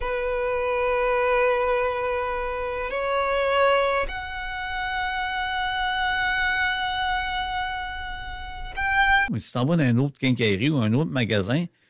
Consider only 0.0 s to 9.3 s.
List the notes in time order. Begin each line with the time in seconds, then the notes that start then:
0.00 B4
2.90 C#5
4.08 F#5
8.75 G5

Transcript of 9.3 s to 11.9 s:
Mais si t'en vas dans un autre quincaillerie ou un autre magasin,